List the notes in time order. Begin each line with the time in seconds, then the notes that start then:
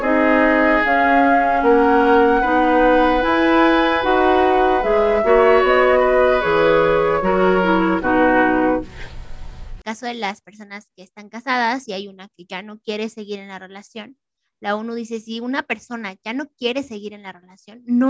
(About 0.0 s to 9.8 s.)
0.00 C4 D#4 G#4 D#5
0.84 C#4 F5
1.62 A#3 A#4 F#5
2.41 B3 D#4 B4
3.20 E4 G#5
4.01 D#4 F#4 F#5
4.82 G#3 G#4 E5
5.23 A#3 F#4 C#5
5.62 B3 D#5
5.99 B4
6.40 E3 G#4 C#5
7.21 F#3 F#4 A#4
7.62 E4
8.00 B2 D#4 F#4 B4